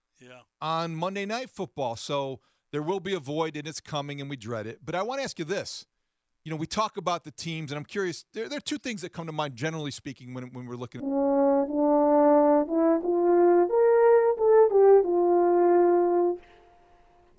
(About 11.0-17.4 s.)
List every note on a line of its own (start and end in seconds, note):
11.00 11.67 C#4
11.67 12.67 D4
12.67 13.01 E4
13.03 13.69 F4
13.69 14.36 A#4
14.37 14.70 A4
14.70 15.03 G4
15.03 16.38 F4